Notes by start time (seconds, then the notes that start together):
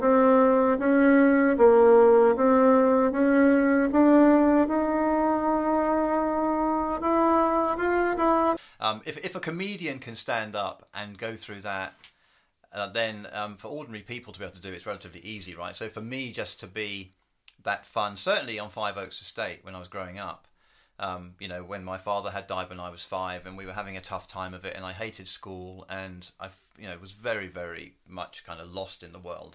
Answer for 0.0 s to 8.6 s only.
0.00 C4
0.79 C#4
1.57 A#3
2.36 C4
3.11 C#4
3.92 D4
4.68 D#4
7.01 E4
7.77 F4
8.16 E4